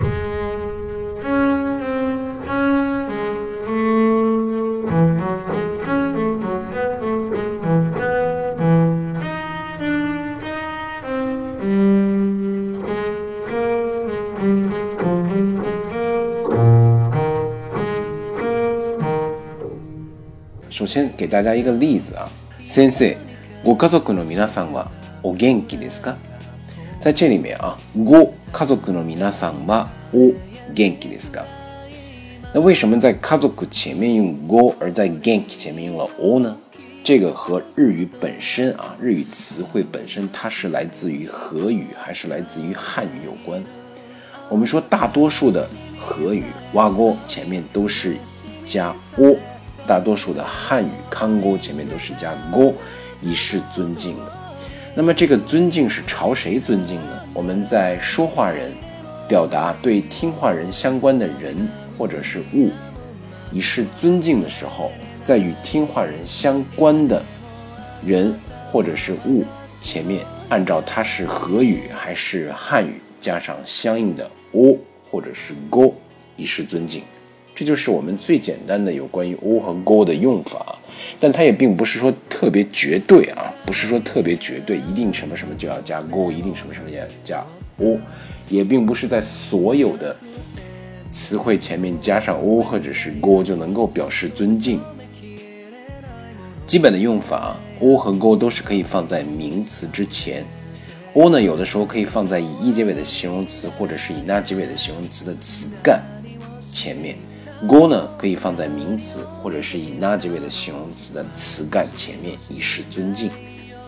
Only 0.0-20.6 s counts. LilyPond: \new Staff \with { instrumentName = "double bass" } { \time 4/4 \tempo 4 = 98 gis2 cis'4 c'4 | cis'4 gis4 a2 | e8 fis8 gis8 cis'8 a8 fis8 b8 a8 | gis8 e8 b4 e4 dis'4 |
d'4 dis'4 c'4 g4~ | g4 gis4 ais4 gis8 g8 | gis8 f8 g8 gis8 ais4 ais,4 | dis4 gis4 ais4 dis4 | }